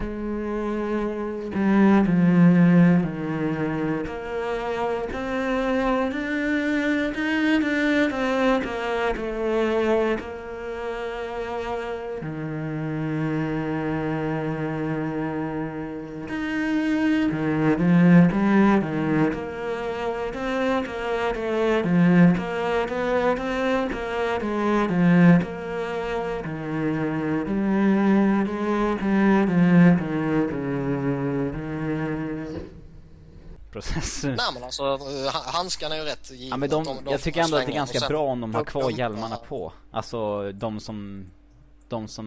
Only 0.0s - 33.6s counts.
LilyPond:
\new Staff \with { instrumentName = "cello" } { \time 4/4 \tempo 4 = 59 gis4. g8 f4 dis4 | ais4 c'4 d'4 dis'8 d'8 | c'8 ais8 a4 ais2 | dis1 |
dis'4 dis8 f8 g8 dis8 ais4 | c'8 ais8 a8 f8 ais8 b8 c'8 ais8 | gis8 f8 ais4 dis4 g4 | gis8 g8 f8 dis8 cis4 dis4 | }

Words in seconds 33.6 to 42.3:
process. Nej men alltså eh, ha- handskarna är ju rätt givet. Ja men de, De- de jag tycker ändå att det är ganska sen bra om de har kvar hjälmarna på. Alltså de som, de som